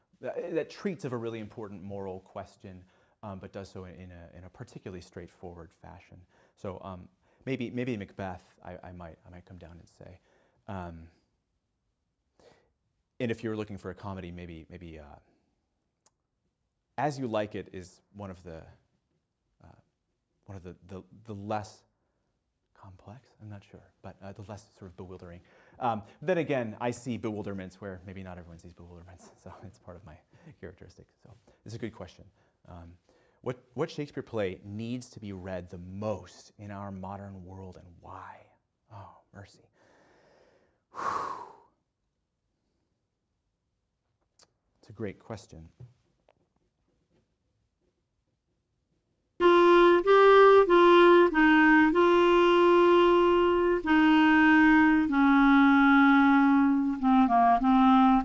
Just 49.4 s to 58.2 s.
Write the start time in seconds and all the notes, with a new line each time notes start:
49.40 F4
50.04 G4
50.66 F4
51.31 D#4
51.92 F4
53.84 D#4
55.08 C#4
56.99 C4
57.27 A#3
57.59 C4